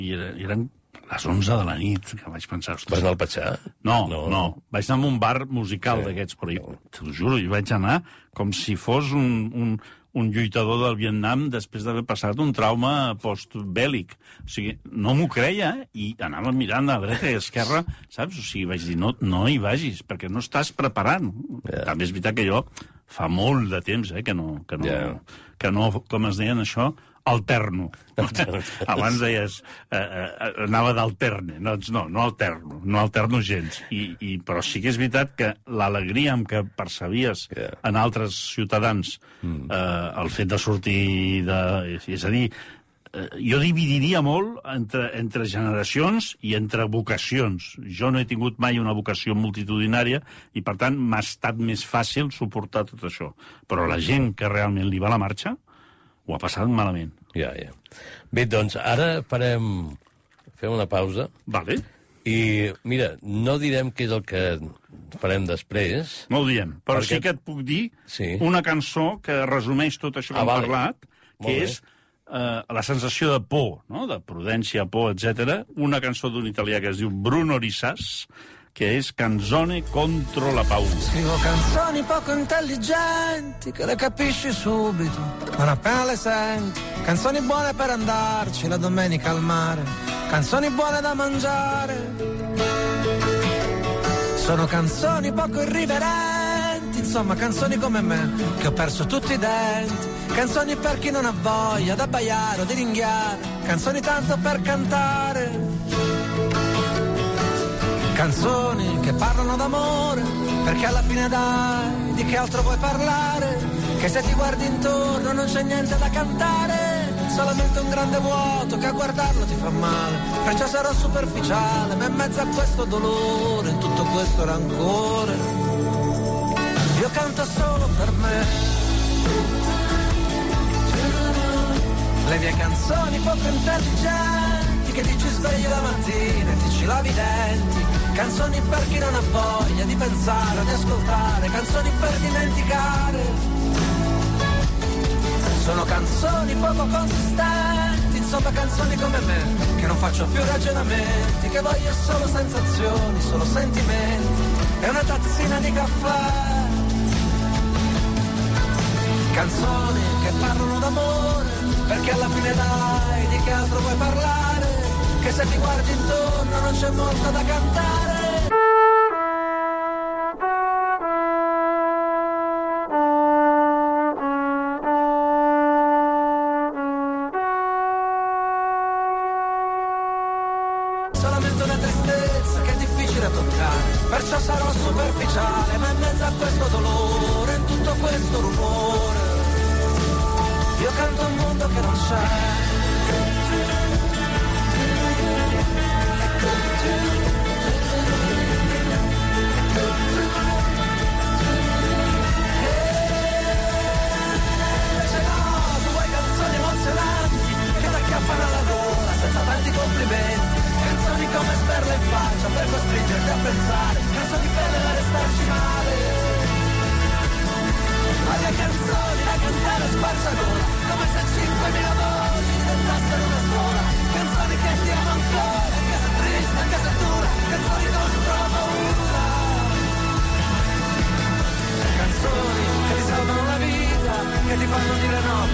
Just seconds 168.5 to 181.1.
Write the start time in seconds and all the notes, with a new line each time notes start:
168.50 A4
169.10 E4
170.40 F#4
171.00 E4
172.89 D4
174.19 C#4
174.83 D4
176.73 C#4
177.32 F#4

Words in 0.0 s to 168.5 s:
i eren, i eren les 11 de la nit, que vaig pensar, Vas ostres, anar al Patxà? no, no, no, vaig anar a un bar musical Sí. d'aquests, però hi- t'ho juro, hi vaig anar com si fos un, un, un lluitador del Vietnam després d'haver passat un trauma postbèl·lic. O sigui, no m'ho creia eh? i anava mirant a dreta i a esquerra, saps? O sigui, vaig dir, no, no hi vagis, perquè no estàs preparant. Ja. També és veritat que jo fa molt de temps eh, que, no, que, no, Ja. que no, com es deien això, alterno. Abans deies, eh, eh, anava d'alterne. No, no, no alterno, no alterno gens. I, i, però sí que és veritat que l'alegria amb què percebies Ja. en altres ciutadans Mm. eh, el fet de sortir de... És a dir, eh, jo dividiria molt entre, entre generacions i entre vocacions. Jo no he tingut mai una vocació multitudinària i, per tant, m'ha estat més fàcil suportar tot això. Però la gent que realment li va a la marxa ho ha passat malament. Ja, ja. Bé, doncs ara farem... Fem una pausa. Vale? I, mira, no direm què és el que farem després. No ho diem, però Perquè- sí que et puc dir Sí. una cançó que resumeix tot això que Ah, hem vale. parlat, que és eh, la sensació de por, no? de prudència, por, etc. Una cançó d'un italià que es diu Bruno Risas, che è Canzone contro la paura. Scrivo canzoni poco intelligenti che le capisci subito, non appena le senti. Canzoni buone per andarci la domenica al mare, canzoni buone da mangiare. Sono canzoni poco irriverenti, insomma canzoni come me, che ho perso tutti i denti. Canzoni per chi non ha voglia d'abbaiare o di ringhiare, canzoni tanto per cantare. Canzoni che parlano d'amore, perché alla fine dai, di che altro vuoi parlare? Che se ti guardi intorno non c'è niente da cantare, solamente un grande vuoto che a guardarlo ti fa male. Perciò sarò superficiale, ma in mezzo a questo dolore, in tutto questo rancore, io canto solo per me. Le mie canzoni poco intelligenti che ti svegli la mattina e ti ci lavi i denti. Canzoni per chi non ha voglia di pensare, di ascoltare, canzoni per dimenticare. Sono canzoni poco consistenti, insomma canzoni come me, che non faccio più ragionamenti, che voglio solo sensazioni, solo sentimenti e una tazzina di caffè. Canzoni che parlano d'amore, perché alla fine dai, di che altro vuoi parlare? Che se ti guardi intorno non c'è molto da cantare,